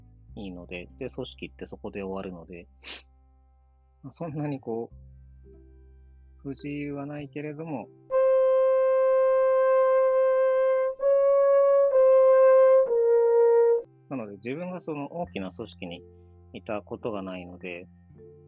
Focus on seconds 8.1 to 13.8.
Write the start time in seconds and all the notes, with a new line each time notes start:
8.10 C5
10.99 C#5
11.91 C5
12.87 A#4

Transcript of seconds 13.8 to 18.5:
なので自分がその大きな組織にいたことがないので、